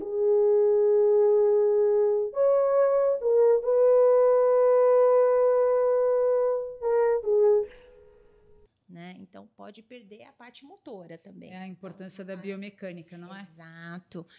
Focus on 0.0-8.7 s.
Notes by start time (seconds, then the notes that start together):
0.00 G#4
2.33 C#5
3.21 A#4
3.62 B4
6.81 A#4
7.23 G#4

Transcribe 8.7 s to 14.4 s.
Né? Então pode perder a parte motora também. É a importância então, da biomecânica, não é? Exato.